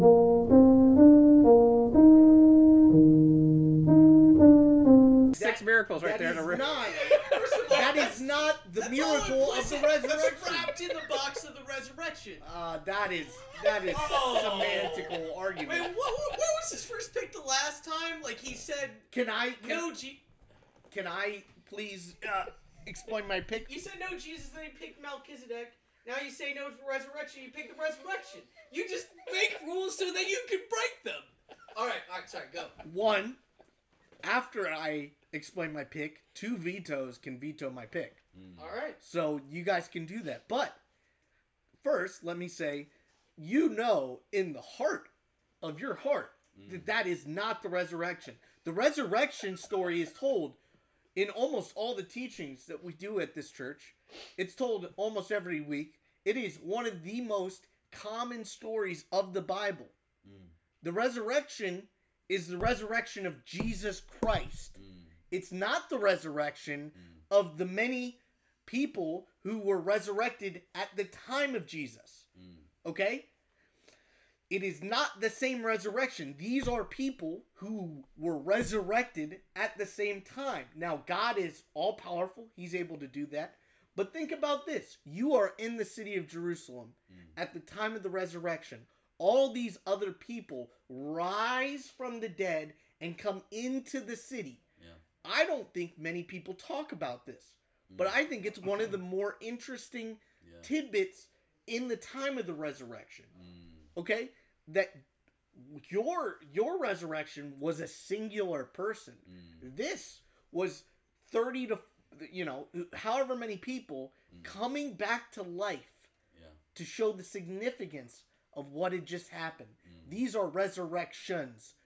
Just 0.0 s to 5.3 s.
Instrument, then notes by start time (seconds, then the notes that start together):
tuba
0.00 A#3
0.50 C4
0.95 D4
1.43 A#3
1.94 D#4
2.90 D#3
3.86 D#4
4.39 D4
4.84 C4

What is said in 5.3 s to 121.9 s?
six That- miracles right there in a is row. not. First of all, that's- not the miracle of the resurrection. That's wrapped in the box of the resurrection. Uh, that is that is Oh. semantical argument. Wait, what, what, what was his first pick the last time? Like he said, Can I can, no, G. can I please uh, explain my pick? You said no Jesus, then you picked Melchizedek. Now you say no to resurrection, you pick the resurrection. You just make rules so that you can break them. All right, all right, sorry, go. One, after I explain my pick, two vetoes can veto my pick. Mm. All right. So you guys can do that. But first, let me say, you know in the heart of your heart that mm. that is not the resurrection. The resurrection story is told in almost all the teachings that we do at this church. It's told almost every week. It is one of the most common stories of the Bible. Mm. The resurrection is the resurrection of Jesus Christ. Mm. It's not the resurrection mm. of the many people who were resurrected at the time of Jesus. Okay? It is not the same resurrection. These are people who were resurrected at the same time. Now, God is all powerful, He's able to do that. But think about this you are in the city of Jerusalem at the time of the resurrection. All these other people rise from the dead and come into the city. Yeah. I don't think many people talk about this, but I think it's one of the more interesting Yeah. tidbits in the time of the resurrection. Mm. Okay, that your your resurrection was a singular person. Mm. This was thirty to you know however many people mm. coming back to life Yeah. to show the significance of what had just happened. Mm. These are resurrections.